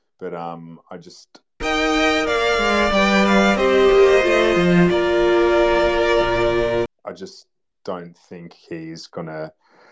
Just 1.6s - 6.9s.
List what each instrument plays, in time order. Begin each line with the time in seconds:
1.60 cello D#4, viola A#4, violin D#5 G5
2.26 cello A#3, violin D5 F5
2.57 cello G#3
2.91 cello G3, viola B4, violin G5
3.26 violin F5
3.55 cello C4, viola G4, violin C5 D#5
3.91 cello A#3
4.21 cello A3, viola F4
4.55 cello F3
4.89 cello A#3, violin A#4 D5
6.20 cello A#2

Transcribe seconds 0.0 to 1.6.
but um, I just,